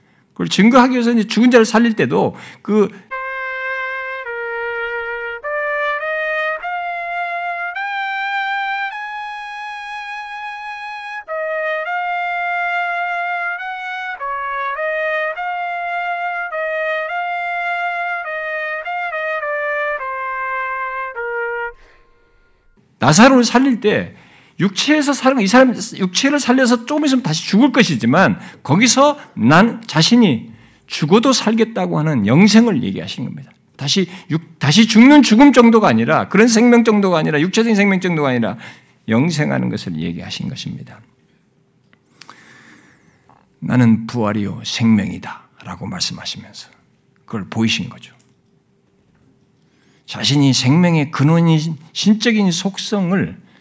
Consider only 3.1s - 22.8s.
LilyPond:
\new Staff \with { instrumentName = "trumpet" } { \time 4/4 \tempo 4 = 103 c''2 ais'2 | d''4 dis''4 f''2 | g''2 gis''2~ | gis''2 dis''4 f''4~ |
f''2 fis''4 cis''4 | dis''4 f''2 dis''4 | f''2 dis''4 f''8 dis''8 | d''4 c''2 ais'4 | }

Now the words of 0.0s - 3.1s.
그걸 증거하기 위해서 이제 죽은 자를 살릴 때도 그